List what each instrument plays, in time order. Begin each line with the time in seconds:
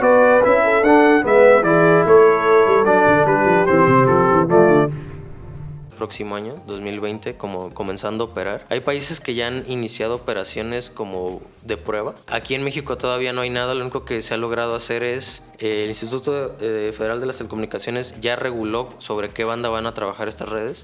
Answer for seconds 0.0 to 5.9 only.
0.00 tuba B3, trombone F#4, horn B4, trumpet D5
0.43 tuba C#4, trombone E4, trumpet E5
0.63 horn A4
0.82 tuba D4, trombone D4, trumpet F#5
1.22 tuba G#3, trombone B3, horn B4, trumpet E5
1.61 tuba E3, trombone E4, horn G#4, trumpet D5
2.05 tuba A3, horn A4, trumpet C#5
2.66 tuba G3
2.84 tuba F#3, trombone D4, trumpet D5
3.07 tuba D3
3.25 tuba G3, horn G4, trumpet B4
3.44 tuba F3
3.66 tuba E3, trombone C4, trumpet C5
3.87 tuba C3
4.06 tuba F3, trumpet A4
4.31 tuba E3
4.47 tuba F3, trombone A3, horn F4, trumpet D5
4.67 tuba D3